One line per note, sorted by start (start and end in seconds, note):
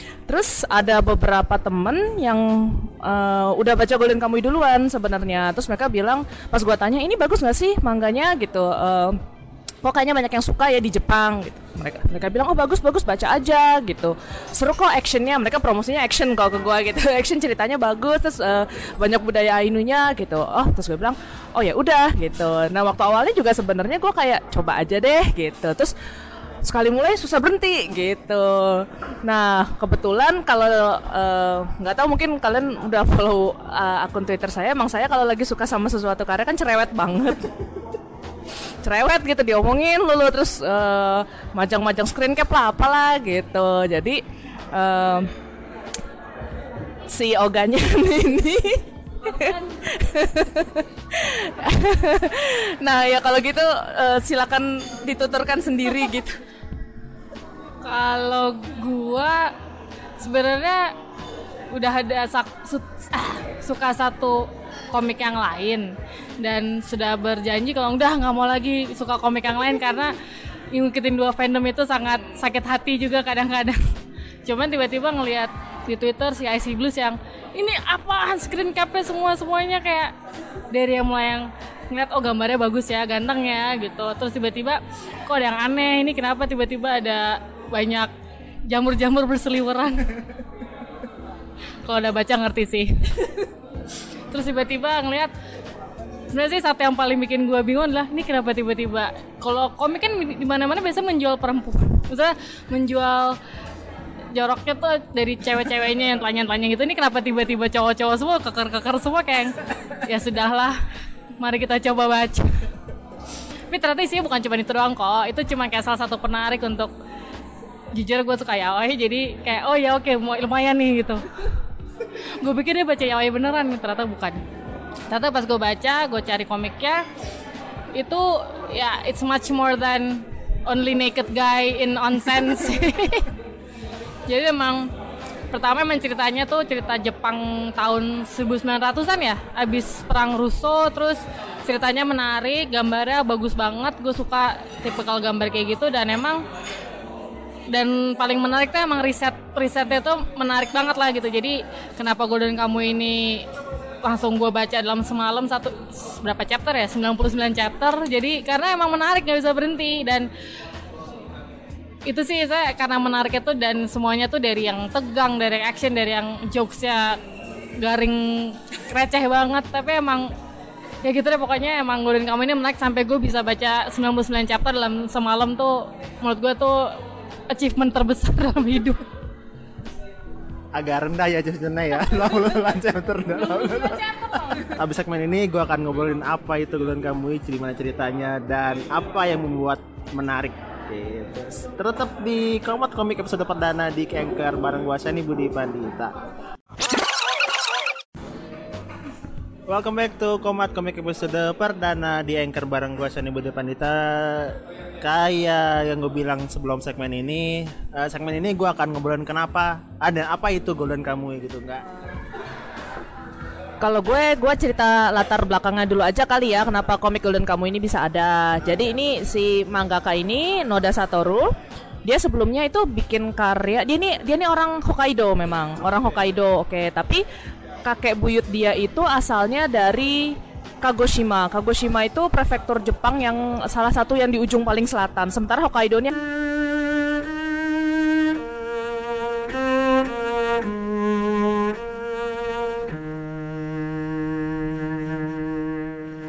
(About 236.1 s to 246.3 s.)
236.10 237.23 D4
237.24 238.35 D#4
238.35 239.49 A#3
239.53 240.06 C4
240.06 240.62 A#3
240.63 241.74 G#3
241.74 242.88 A#3
242.91 246.29 D#3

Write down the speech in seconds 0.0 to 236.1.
terus ada beberapa temen yang uh, udah baca Golden Kamuy duluan sebenarnya. Terus mereka bilang pas gua tanya ini bagus nggak sih mangganya? Gitu uh, kok kayaknya banyak yang suka ya di Jepang gitu. Mereka mereka bilang oh bagus bagus baca aja gitu. Seru kok actionnya mereka promosinya action kok ke gue gitu. Action ceritanya bagus terus uh, banyak budaya Ainunya gitu. Oh terus gue bilang oh ya udah gitu. Nah waktu awalnya juga sebenarnya gue kayak coba aja deh gitu. Terus sekali mulai susah berhenti gitu. Nah kebetulan kalau nggak uh, tahu mungkin kalian udah follow uh, akun Twitter saya, emang saya kalau lagi suka sama sesuatu karya kan cerewet banget cerewet gitu diomongin lulu terus uh, majang-majang screen cap lah apalah gitu. Jadi uh, si oganya ini. Nah ya kalau gitu uh, silakan dituturkan sendiri gitu. Kalau gua sebenarnya udah ada sak, su, ah, suka satu komik yang lain. Dan sudah berjanji kalau udah nggak mau lagi suka komik yang lain karena ngikutin dua fandom itu sangat sakit hati juga kadang-kadang. Cuman tiba-tiba ngelihat di Twitter si IC Blues yang ini apaan? Screen capnya semua semuanya kayak dari yang mulai yang ngeliat oh gambarnya bagus ya ganteng ya gitu. Terus tiba-tiba kok ada yang aneh? Ini kenapa tiba-tiba ada banyak jamur-jamur berseliweran? Kalau udah baca ngerti sih terus tiba-tiba ngeliat sebenarnya sih satu yang paling bikin gue bingung adalah ini kenapa tiba-tiba? Kalau komik kan di mana-mana biasa menjual perempuan. Misalnya menjual joroknya tuh dari cewek-ceweknya yang telanjang-telanjang gitu. Ini kenapa tiba-tiba cowok-cowok semua keker-keker semua kayak ya sudahlah mari kita coba baca. Tapi ternyata isinya bukan cuma itu doang kok. Itu cuma kayak salah satu penarik untuk jujur gue suka yaoi jadi kayak oh ya oke lumayan nih gitu gue pikir dia baca yaoi beneran ternyata bukan. Ternyata pas gue baca gue cari komiknya itu ya it's much more than only naked guy in onsen jadi emang pertama emang ceritanya tuh cerita Jepang tahun 1900-an ya abis perang Russo terus ceritanya menarik gambarnya bagus banget gue suka tipikal gambar kayak gitu dan emang dan paling menarik tuh emang riset risetnya tuh menarik banget lah gitu. Jadi kenapa Golden Kamu ini langsung gue baca dalam semalam satu berapa chapter ya? 99 chapter. Jadi karena emang menarik nggak bisa berhenti. Dan itu sih saya karena menarik itu dan semuanya tuh dari yang tegang dari action dari yang jokesnya garing receh banget. Tapi emang ya gitu deh pokoknya emang Golden Kamu ini menarik sampai gue bisa baca 99 chapter dalam semalam tuh. Menurut gue tuh achievement terbesar dalam hidup. Agak rendah ya chapternya ya. 88 chapter Abis segmen ini gue akan ngobrolin apa itu Golden Kamui, gimana ceritanya dan apa yang membuat menarik. Gitu. Tetap di Komot Komik episode perdana di Anchor bareng gue Shani Budi Pandita. Welcome back to Komat Komik episode perdana di Anchor bareng gue Shani Budi Pandita Kayak yang gue bilang sebelum segmen ini uh, Segmen ini gue akan ngobrolin kenapa Ada apa itu Golden Kamui gitu enggak Kalau gue, gue cerita latar belakangnya dulu aja kali ya kenapa komik Golden Kamu ini bisa ada. Jadi ini si mangaka ini Noda Satoru, dia sebelumnya itu bikin karya. Dia ini dia ini orang Hokkaido memang, orang Hokkaido. Oke, tapi kakek buyut dia itu asalnya dari Kagoshima. Kagoshima itu prefektur Jepang yang salah satu yang di ujung paling selatan, sementara Hokkaido ini